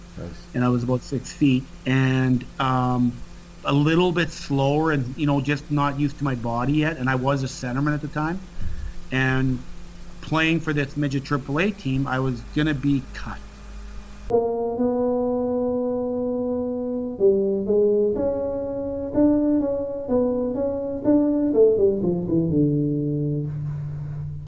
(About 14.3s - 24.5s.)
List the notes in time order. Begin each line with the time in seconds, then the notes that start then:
14.30 A#3
14.77 B3
17.18 G3
17.66 G#3
18.15 C#4
19.14 D4
19.60 C#4
20.08 B3
20.54 C#4
21.04 D4
21.53 A3
21.77 G3
22.02 F3
22.28 E3
22.49 D3